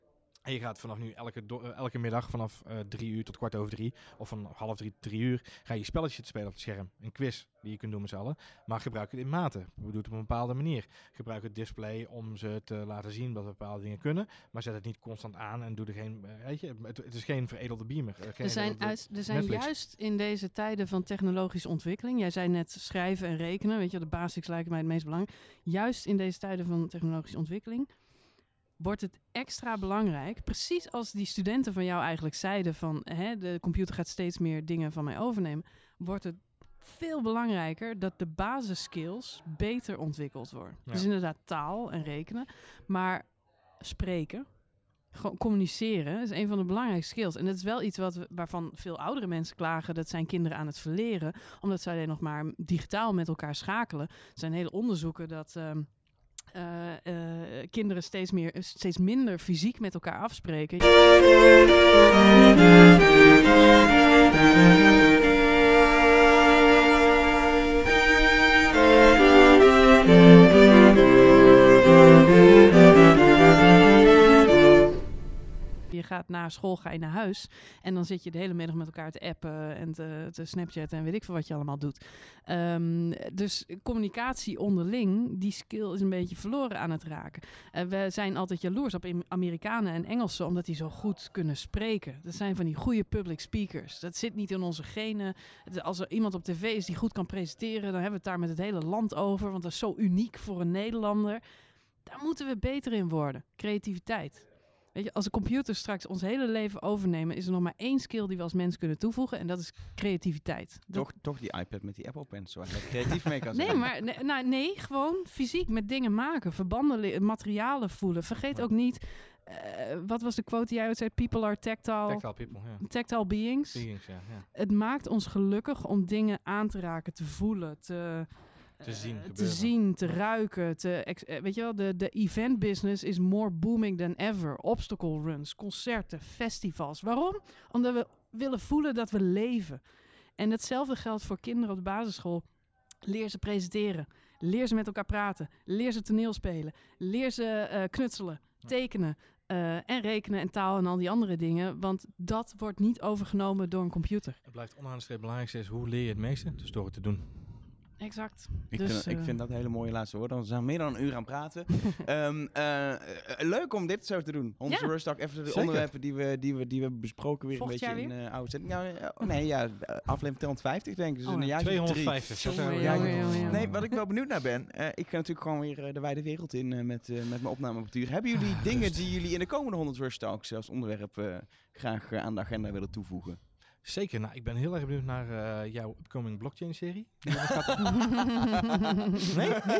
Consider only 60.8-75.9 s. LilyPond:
<<
  \new Staff \with { instrumentName = "violin" } { \time 4/4 \tempo 4 = 136 d''4 c''4 d''4 dis''4 | f''4 g''4 f''2 | g''2 f''2~ | f''1 |
g''2 f''2 | e''4 d''2 c''4~ | c''2. d''8 e''8 | f''2 e''4 d''4 | }
  \new Staff \with { instrumentName = "violin" } { \time 4/4 ais'4 c''4 ais'2 | gis'4 g'4 c''4 ais'4~ | ais'1~ | ais'1~ |
ais'2 c''4 g'4~ | g'4 a'4 g'8 f'8 e'4~ | e'4 g'4 a'4 g'4 | f'8 g'8 a'2. | }
  \new Staff \with { instrumentName = "viola" } { \time 4/4 f'2. ais8 c'8 | d'4 dis'2 d'4 | dis'2 d'2~ | d'1 |
dis'2. d'4 | c'2 b4 g4~ | g4 c'4 f'4 b8 cis'8 | d'2~ d'8 cis'8 f'4 | }
  \new Staff \with { instrumentName = "cello" } { \time 4/4 ais4 a4 ais8 gis8 g4 | f4 dis4 gis4 ais4 | dis8 f8 g8 dis8 ais2~ | ais1 |
dis'2 a4 b4 | c'4 f4 g4 c4~ | c4 e4 f8 g8 f8 e8 | d8 e8 f8 g8 a4 d4 | }
>>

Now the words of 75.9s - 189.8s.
Je gaat na school ga je naar huis en dan zit je de hele middag met elkaar te appen en te, te snapchatten en weet ik veel wat je allemaal doet. Ehm, dus communicatie onderling, die skill is een beetje verloren aan het raken. Eh, we zijn altijd jaloers op Am- Amerikanen en Engelsen, omdat die zo goed kunnen spreken. Dat zijn van die goede public speakers. Dat zit niet in onze genen. Als er iemand op tv is die goed kan presenteren, dan hebben we het daar met het hele land over. Want dat is zo uniek voor een Nederlander. Daar moeten we beter in worden. Creativiteit. Weet je, als de computers straks ons hele leven overnemen, is er nog maar één skill die we als mens kunnen toevoegen. En dat is creativiteit. Dat- Toch, toch die iPad met die Apple Pencil, waar je creatief mee kan zijn. Nee, maar nee, nou, nee, gewoon fysiek met dingen maken, verbanden, le- materialen voelen. Vergeet ook niet, eh, wat was de quote die jij ooit zei? People are tactile, Tactile people, ja. tactile beings. Beings, ja, ja. Het maakt ons gelukkig om dingen aan te raken, te voelen, te, Te zien eh, te, zien, te ruiken. Te, eh, weet je wel, de, de event business is more booming than ever. Obstacle runs, concerten, festivals. Waarom? Omdat we willen voelen dat we leven. En hetzelfde geldt voor kinderen op de basisschool. Leer ze presenteren. Leer ze met elkaar praten. Leer ze toneel spelen. Leer ze eh, knutselen, tekenen. en rekenen en taal en al die andere dingen. Want dat wordt niet overgenomen door een computer. Het blijft onderaan de streep het belangrijkste is hoe leer je het meeste? Dus door het te doen. Exact. Ik, Dus, vind, ik eh, vind dat hele mooie laatste woorden. want We zijn meer dan een uur aan het praten. Ehm, eh, leuk om dit zo te doen. Onze Ja. Even de Zeker. onderwerpen die we, die, we, die we hebben besproken weer Volgend een beetje in eh oude zending. Nou, oh, nee, ja, aflevering 250 denk ik. Dus Oh, een ja. jaartje of drie. 250. dat Jongen, zijn we- jongen, ja, jongen, jongen. Nee, wat ik wel benieuwd naar ben. eh, ik ga natuurlijk gewoon weer de wijde wereld in met, met mijn opnameapparatuur. Hebben jullie Ah, dingen rust. die jullie in de komende 100 Rust Talks als onderwerp graag aan de agenda willen toevoegen? Zeker. Nou, ik ben heel erg benieuwd naar eh, jouw upcoming blockchain-serie. Nee?